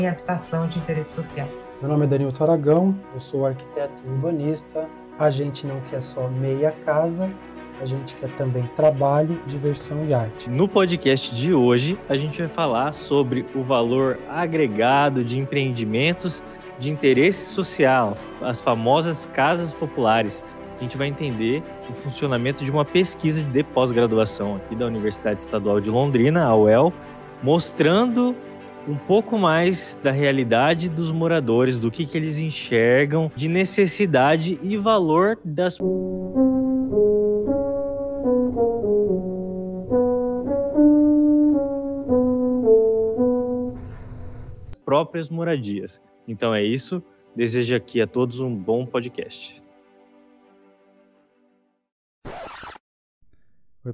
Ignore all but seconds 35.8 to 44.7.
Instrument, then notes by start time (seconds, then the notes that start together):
tuba
35.80 F#3
36.34 C4
36.91 G#3
37.46 C#4
38.23 B3
38.56 A#3
38.81 G#3
39.06 F#3
39.90 B3
40.46 C#4
40.74 D4
41.52 C#4
42.08 B3
42.63 A3
43.16 B3